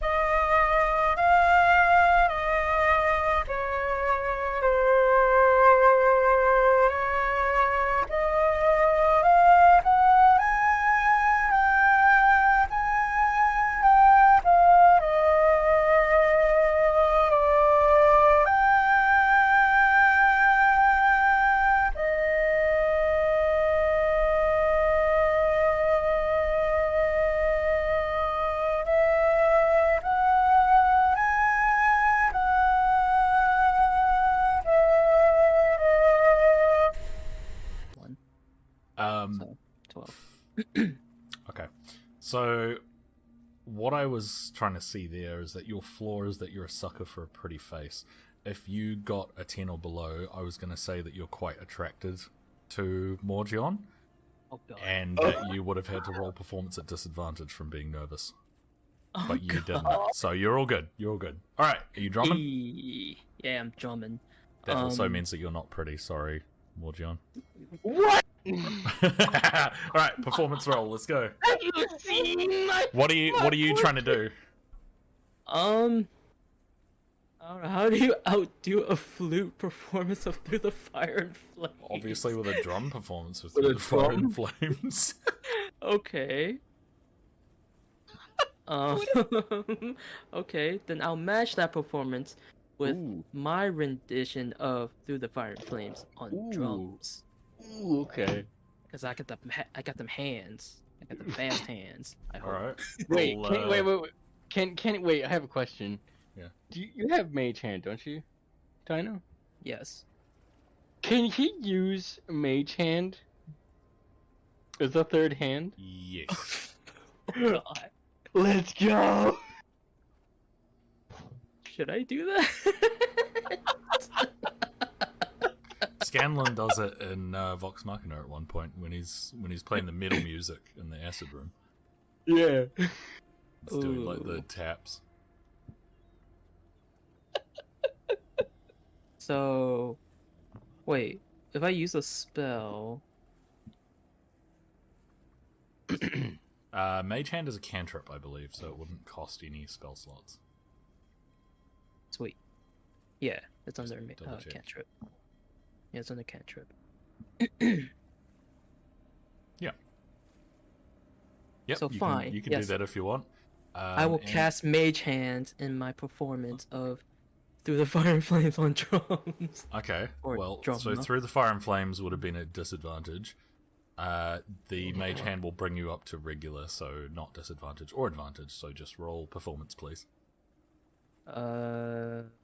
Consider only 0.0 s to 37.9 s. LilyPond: \new Staff \with { instrumentName = "flute" } { \time 4/4 \tempo 4 = 52 dis''4 f''4 dis''4 cis''4 | c''2 cis''4 dis''4 | f''8 fis''8 gis''4 g''4 gis''4 | g''8 f''8 dis''2 d''4 |
g''2. dis''4~ | dis''1~ | dis''4 e''4 fis''4 gis''4 | fis''2 e''4 dis''4 | }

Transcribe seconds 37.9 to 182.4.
one. Um, So twelve. Okay. So what I was trying to see there is that your flaw is that you're a sucker for a pretty face. If you got a 10 or below, I was going to say that you're quite attracted to Morgion Oh and that you would have had to roll performance at disadvantage from being nervous. oh, But you god. didn't. So you're all good. You're all good. All right. Are you drumming? Yeah, I'm drumming. That also Um, means that you're not pretty. Sorry, Morgion. What? all right. Performance roll. Let's go. Have you seen my? What are you What are you trying to do? Um. I don't know. How do you outdo a flute performance of Through the Fire and Flames? Obviously, with a drum performance with, With a the fire and flames. Okay. Um, okay, then I'll match that performance with Ooh. my rendition of "Through the Fire and Flames" on Ooh. drums, Ooh, okay. because I got the I got them hands, I got the fast hands. I hope. All right. Wait, Roll, can, uh, wait, wait, wait. Can can wait? I have a question. Yeah. Do you, you have mage hand, don't you? Dino. Yes. Can he use mage hand Is the third hand? Yes. Oh, God. Let's go. Should I do that? Scanlan does it in uh, Vox Machina at one point when he's when he's playing the metal music in the acid room. Yeah. He's doing like the taps. So, wait. If I use a spell, Uh, Mage Hand is a cantrip, I believe, so it wouldn't cost any spell slots. sweet. Yeah, it's under ma- double uh, cantrip. Yeah, it's under cantrip. Yeah. Yep, So you fine, Can, you can yes. do that if you want. Um, I will and- cast Mage Hand in my performance of Through the Fire and Flames on drums. Okay, well, so through the fire and flames would have been a disadvantage. Uh, the mage hand will bring you up to regular, so not disadvantage or advantage. So just roll performance, please. Uh,